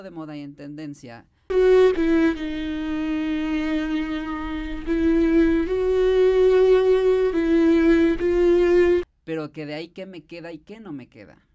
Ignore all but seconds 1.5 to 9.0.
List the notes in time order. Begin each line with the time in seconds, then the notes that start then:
1.50 F#4
1.96 E4
2.35 D#4
4.86 E4
5.67 F#4
7.33 E4
8.19 F4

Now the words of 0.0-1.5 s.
de moda y en tendencia,